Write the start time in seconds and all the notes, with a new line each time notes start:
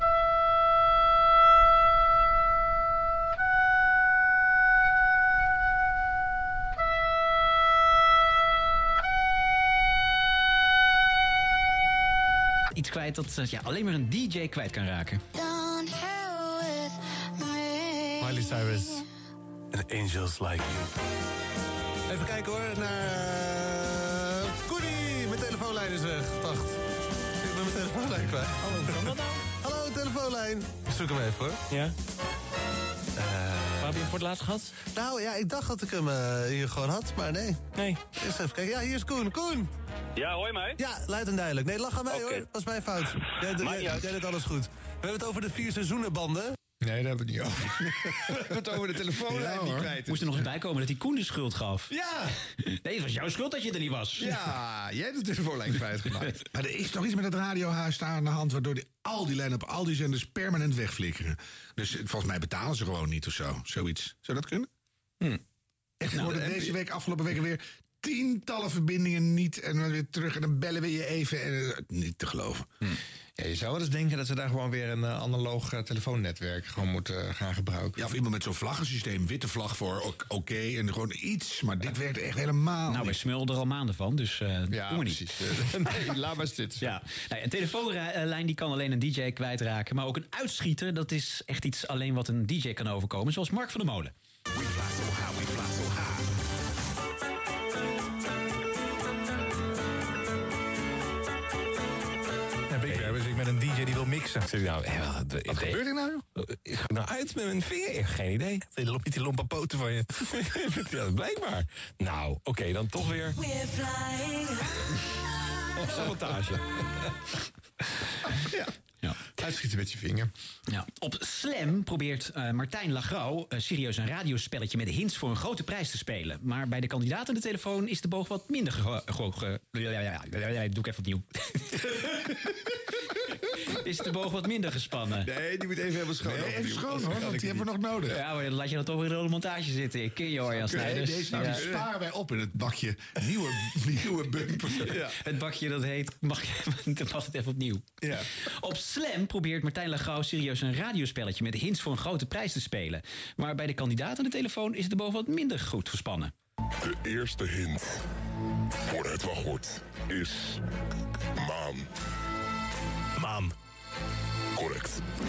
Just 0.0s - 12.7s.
0.00 E5
3.37 F#5
6.77 E5
9.02 F#5